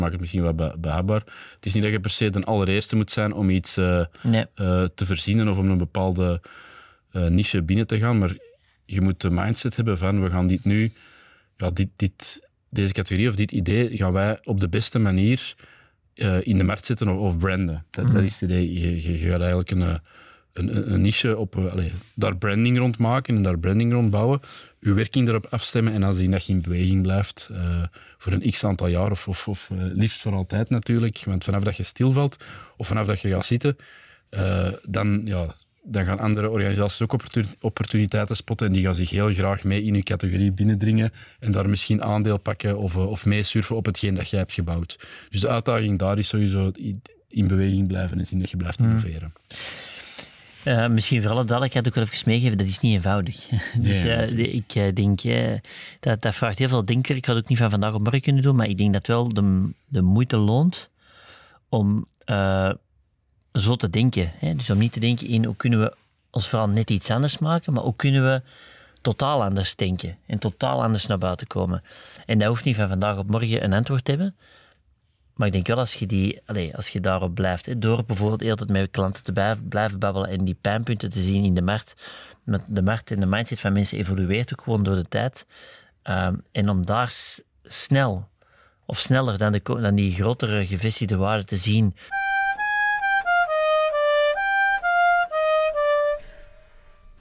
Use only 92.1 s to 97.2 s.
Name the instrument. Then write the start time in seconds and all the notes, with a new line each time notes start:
clarinet
92.10 G5
92.56 G#5
93.00 G5
93.24 F5
93.46 D#5
93.91 D5
94.34 G5
94.81 F5
95.30 D#5
95.73 D5